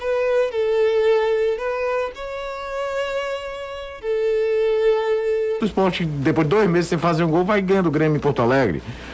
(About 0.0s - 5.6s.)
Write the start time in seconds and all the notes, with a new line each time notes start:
0.00 B4
0.51 A4
1.57 B4
2.15 C#5
4.01 A4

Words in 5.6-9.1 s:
O esporte, depois de dois meses sem fazer um gol, vai ganhando o Grêmio em Porto Alegre.